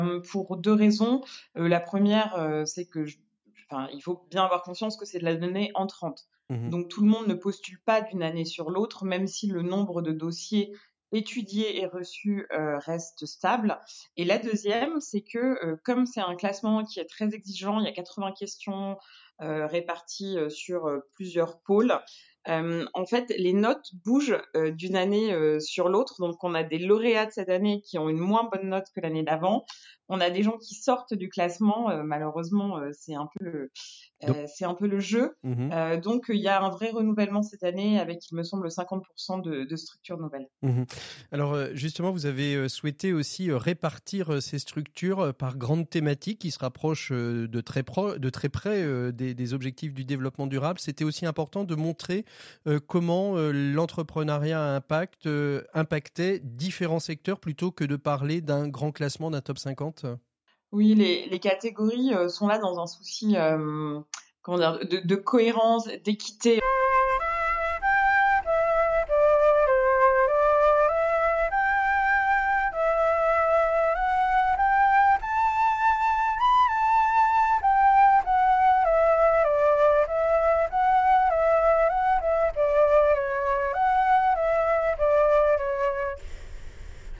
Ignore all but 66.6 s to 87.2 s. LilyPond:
\new Staff \with { instrumentName = "flute" } { \time 4/4 \tempo 4 = 98 c''4 e''4 g''4 e''4 | d''4 c''4 d''4 e''4 | g''2 e''2 | fis''4 g''4 a''2 |
b''8 a''4. g''4 fis''4 | e''4 d''4 e''4 fis''4 | e''4 fis''8 e''8 d''4 cis''4 | fis''4 e''4 d''4 cis''4 | }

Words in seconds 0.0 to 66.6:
pour deux raisons. la première, c'est que il faut bien avoir conscience que c'est de la donnée entrante. Mmh Donc tout le monde ne postule pas d'une année sur l'autre, même si le nombre de dossiers étudiés et reçus reste stable. Et la deuxième, c'est que comme c'est un classement qui est très exigeant, il y a 80 questions, euh, répartis euh, sur euh, plusieurs pôles. En fait, les notes bougent d'une année sur l'autre. Donc, on a des lauréats de cette année qui ont une moins bonne note que l'année d'avant. On a des gens qui sortent du classement. malheureusement, c'est un peu, c'est un peu le jeu. Mmh donc, il y a un vrai renouvellement cette année avec, il me semble, 50% de, de, structures nouvelles. Mmh Alors, justement, vous avez souhaité aussi répartir ces structures par grandes thématiques qui se rapprochent de très, pro de très près des des, objectifs du développement durable, c'était aussi important de montrer euh, comment euh, l'entrepreneuriat impact, euh, impactait différents secteurs plutôt que de parler d'un grand classement d'un top 50 Oui, les, catégories sont là dans un souci de, cohérence, d'équité.